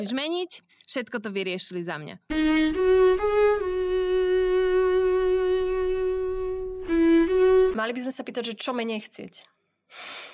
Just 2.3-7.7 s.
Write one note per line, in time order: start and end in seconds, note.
2.30 2.73 D#4
2.74 3.17 F#4
3.18 3.60 G#4
3.60 6.86 F#4
6.88 7.27 E4
7.27 7.71 F#4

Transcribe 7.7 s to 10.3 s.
Mali by sme sa pýtať, že čo menej chcieť?